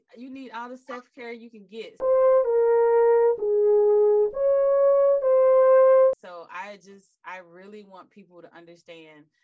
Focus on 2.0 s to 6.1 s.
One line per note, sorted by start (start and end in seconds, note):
2.00 2.44 C5
2.44 3.36 A#4
3.38 4.30 G#4
4.32 5.21 C#5
5.21 6.13 C5